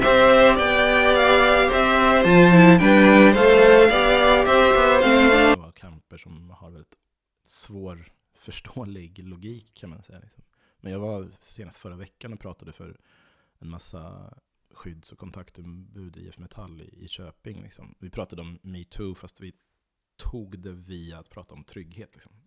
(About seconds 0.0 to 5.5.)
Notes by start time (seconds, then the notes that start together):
0.00 C4 G4 C5 E5
0.56 B3 D5 G5
1.15 F5
1.67 C4 C5 E5
2.24 F3 F4 A5
2.52 E4
2.78 G3 D4 B4 G5
3.32 A3 A4 C5 F5
3.89 B3 G4 D5
4.44 C4 C5 E5
4.75 B3
5.00 A3 C4 F5
5.32 D4